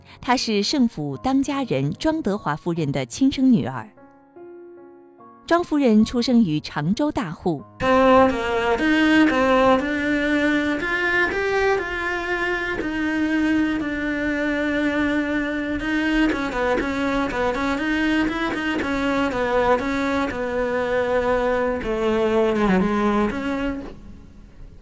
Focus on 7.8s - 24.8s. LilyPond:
\new Staff \with { instrumentName = "cello" } { \time 4/4 \tempo 4 = 120 c'4 ais4 dis'4 c'4 | d'2 f'4 g'4 | f'2 dis'2 | d'1 |
dis'4 cis'8 b8 cis'4 b8 cis'8 | dis'4 e'8 dis'8 cis'4 b4 | cis'4 b2. | a4. gis16 fis16 gis4 cis'4 | }